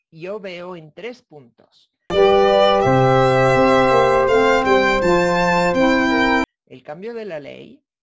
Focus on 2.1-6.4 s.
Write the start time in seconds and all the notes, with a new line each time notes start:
2.10 G3 G4 B4 D5
2.81 C3 C5 E5
3.55 C4
3.90 A#3
4.27 A3 C4 F5
4.65 G3 G5
5.01 F3 F4 A5
5.73 C4 E4 G5
6.09 A#4